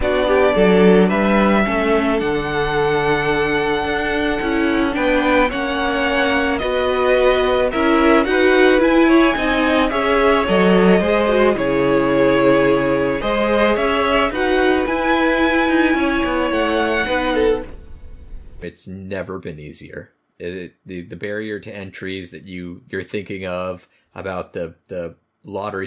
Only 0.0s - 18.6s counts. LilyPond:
<<
  \new Staff \with { instrumentName = "violin" } { \time 4/4 \tempo 4 = 109 d''2 e''2 | fis''1~ | fis''4 g''4 fis''2 | dis''2 e''4 fis''4 |
gis''2 e''4 dis''4~ | dis''4 cis''2. | dis''4 e''4 fis''4 gis''4~ | gis''2 fis''2 | }
  \new Staff \with { instrumentName = "violin" } { \time 4/4 fis'8 g'8 a'4 b'4 a'4~ | a'1~ | a'4 b'4 cis''2 | b'2 ais'4 b'4~ |
b'8 cis''8 dis''4 cis''2 | c''4 gis'2. | c''4 cis''4 b'2~ | b'4 cis''2 b'8 a'8 | }
  \new Staff \with { instrumentName = "viola" } { \time 4/4 d'2. cis'4 | d'1 | e'4 d'4 cis'2 | fis'2 e'4 fis'4 |
e'4 dis'4 gis'4 a'4 | gis'8 fis'8 e'2. | gis'2 fis'4 e'4~ | e'2. dis'4 | }
  \new Staff \with { instrumentName = "cello" } { \time 4/4 b4 fis4 g4 a4 | d2. d'4 | cis'4 b4 ais2 | b2 cis'4 dis'4 |
e'4 c'4 cis'4 fis4 | gis4 cis2. | gis4 cis'4 dis'4 e'4~ | e'8 dis'8 cis'8 b8 a4 b4 | }
>>